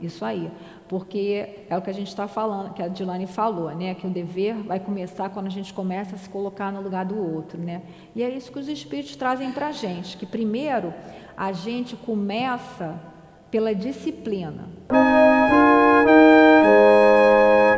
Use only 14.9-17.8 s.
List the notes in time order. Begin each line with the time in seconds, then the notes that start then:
14.90 C4 D#4 D#5 G#5
15.48 D4 F4 A#4
16.04 D#4 G5
16.62 G#3 C5 G#5